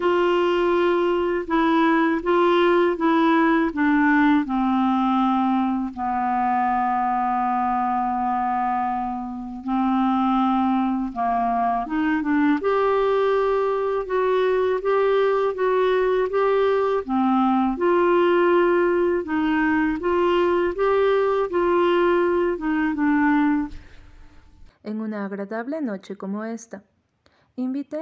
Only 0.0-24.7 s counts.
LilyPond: \new Staff \with { instrumentName = "clarinet" } { \time 4/4 \tempo 4 = 81 f'2 e'4 f'4 | e'4 d'4 c'2 | b1~ | b4 c'2 ais4 |
dis'8 d'8 g'2 fis'4 | g'4 fis'4 g'4 c'4 | f'2 dis'4 f'4 | g'4 f'4. dis'8 d'4 | }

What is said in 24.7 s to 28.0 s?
en una agradable noche como esta. Invité